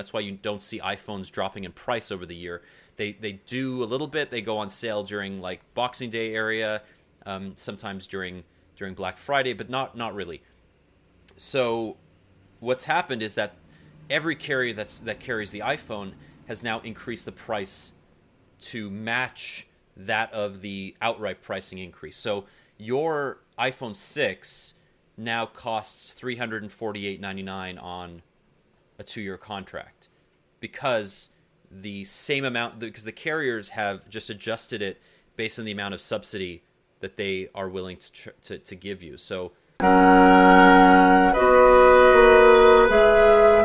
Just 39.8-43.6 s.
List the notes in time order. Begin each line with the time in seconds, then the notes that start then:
39.80 F#3 C#4 A#4 F#5
41.32 F#4 B4 D#5
41.38 B3
42.12 A#3
42.88 G#3 G#4 E5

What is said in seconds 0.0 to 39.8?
That's why you don't see iPhones dropping in price over the year. They they do a little bit. They go on sale during like Boxing Day area, um, sometimes during during Black Friday, but not not really. So what's happened is that every carrier that's that carries the iPhone has now increased the price to match that of the outright pricing increase. So your iPhone 6 now costs three hundred and forty eight ninety nine on a two year contract because the same amount because the carriers have just adjusted it based on the amount of subsidy that they are willing to to, to give you. So